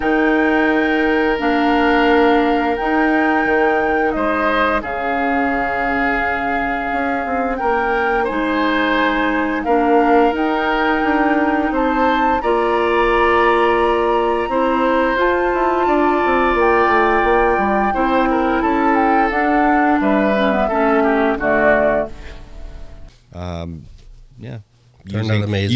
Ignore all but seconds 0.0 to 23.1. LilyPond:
<<
  \new Staff \with { instrumentName = "flute" } { \time 4/4 \tempo 4 = 87 g''2 f''2 | g''2 dis''4 f''4~ | f''2. g''4 | gis''2 f''4 g''4~ |
g''4 a''4 ais''2~ | ais''2 a''2 | g''2. a''8 g''8 | fis''4 e''2 d''4 | }
  \new Staff \with { instrumentName = "oboe" } { \time 4/4 ais'1~ | ais'2 c''4 gis'4~ | gis'2. ais'4 | c''2 ais'2~ |
ais'4 c''4 d''2~ | d''4 c''2 d''4~ | d''2 c''8 ais'8 a'4~ | a'4 b'4 a'8 g'8 fis'4 | }
  \new Staff \with { instrumentName = "clarinet" } { \time 4/4 dis'2 d'2 | dis'2. cis'4~ | cis'1 | dis'2 d'4 dis'4~ |
dis'2 f'2~ | f'4 e'4 f'2~ | f'2 e'2 | d'4. cis'16 b16 cis'4 a4 | }
  \new Staff \with { instrumentName = "bassoon" } { \time 4/4 dis2 ais2 | dis'4 dis4 gis4 cis4~ | cis2 cis'8 c'8 ais4 | gis2 ais4 dis'4 |
d'4 c'4 ais2~ | ais4 c'4 f'8 e'8 d'8 c'8 | ais8 a8 ais8 g8 c'4 cis'4 | d'4 g4 a4 d4 | }
>>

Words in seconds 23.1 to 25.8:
Um, yeah, Turned out using, amazing.